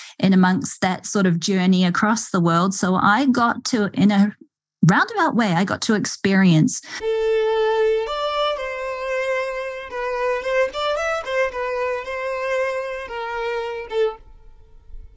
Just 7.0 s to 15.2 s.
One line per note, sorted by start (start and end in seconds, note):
7.00 8.06 A4
8.06 8.57 D5
8.57 9.90 C5
9.90 10.42 B4
10.42 10.69 C5
10.73 10.96 D5
10.96 11.23 E5
11.25 11.51 C5
11.52 12.04 B4
12.04 13.07 C5
13.07 13.87 A#4
13.90 14.16 A4